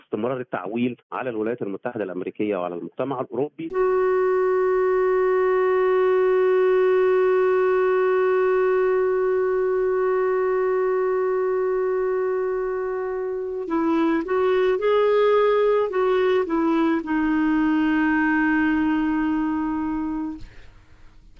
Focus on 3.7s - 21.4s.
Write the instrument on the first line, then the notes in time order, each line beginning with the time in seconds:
clarinet
3.70 F#4
13.67 E4
14.25 F#4
14.78 G#4
15.89 F#4
16.45 E4
17.03 D#4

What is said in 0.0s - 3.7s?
استمرار التعويل على الولايات المتحدة الأمريكية وعلى المجتمع الأوروبي